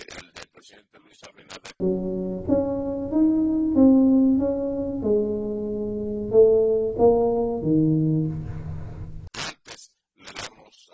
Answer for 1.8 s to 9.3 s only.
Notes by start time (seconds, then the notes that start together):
1.80 F#3
2.48 C#4
3.11 D#4
3.75 C4
4.38 C#4
5.03 G#3
6.31 A3
6.98 A#3
7.62 D#3